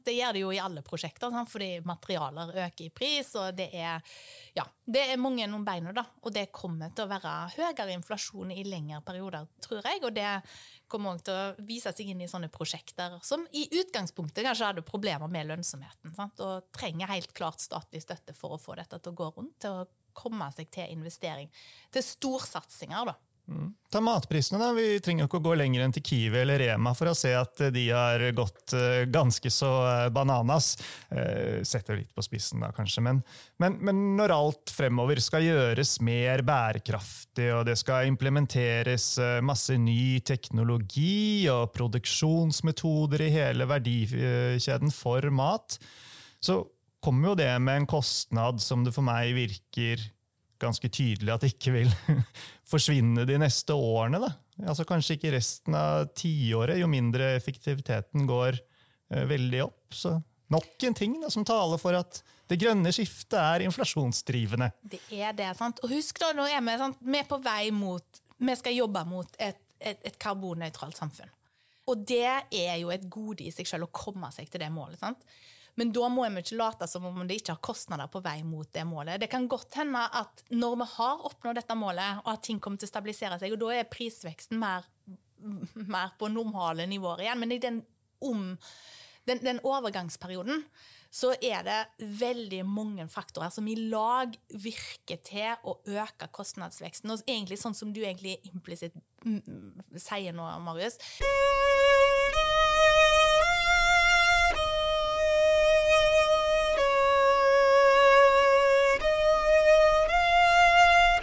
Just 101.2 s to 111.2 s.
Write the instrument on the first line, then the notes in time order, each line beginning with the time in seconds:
violin
101.22 C#5
102.32 D#5
103.41 F5
104.55 D#5
106.77 C#5
109.00 D#5
110.08 F5